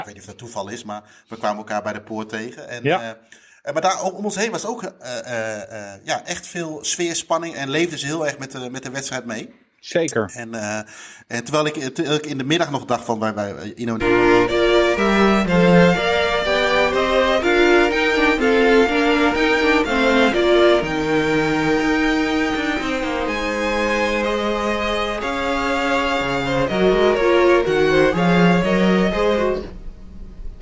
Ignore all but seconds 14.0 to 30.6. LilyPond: <<
  \new Staff \with { instrumentName = "violin" } { \time 4/4 \tempo 4 = 123 ais'4 d''4 e''4 f''4~ | f''4 g''4 dis''4 f''4 | g''4 f''2 g''4 | f''4 d''4 g''2~ |
g''2. gis''4~ | gis''4 dis''2 f''4~ | f''2 dis''4 cis''4 | fis''4 f''4 dis''2 | }
  \new Staff \with { instrumentName = "violin" } { \time 4/4 f'4 ais'2 c''4 | d''2 c''4 ais'4~ | ais'4 a'4 ais'2 | c''4 ais'2.~ |
ais'2 c''2~ | c''2. cis''4~ | cis''4. c''8 ais'2~ | ais'8 c''8 cis''2 c''4 | }
  \new Staff \with { instrumentName = "viola" } { \time 4/4 d'4 f'4 g'4 a'4 | ais'4 g'2 f'4 | dis'8 d'8 c'4 d'4 dis'8 d'8 | c'4 f'4 dis'2~ |
dis'1~ | dis'4 gis'2.~ | gis'2 fis'4 f'4 | fis'4 gis'4 ais'4 gis'8 fis'8 | }
  \new Staff \with { instrumentName = "cello" } { \time 4/4 ais,4 ais4 g4 f4 | ais4 b4 c'4 d'4 | dis'4 f'4 ais4 dis'4 | a4 ais4 dis2 |
dis'4. d'8 c'8 ais8 gis4~ | gis2. cis'4~ | cis'4 cis4 fis8 gis8 ais4 | dis4 f4 fis4 gis4 | }
>>